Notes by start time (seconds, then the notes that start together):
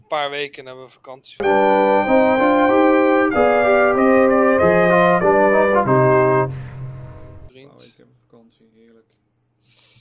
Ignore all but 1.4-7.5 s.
1.40 G3 D4 B4 G5
2.03 C4 D#4 C5
2.38 D4 F4
2.68 D#4 G4
3.30 B3 G#4 D5 F5
3.64 G4
3.95 C4 C5 D#5
4.29 D5
4.58 F3 G#4 D#5
4.90 F4
5.20 G3 D4 B4 D5
5.51 D#4
5.74 F4
5.85 C3 D#4 G4 C5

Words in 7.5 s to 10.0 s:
Nou, vriend. ik heb vakantie, heerlijk.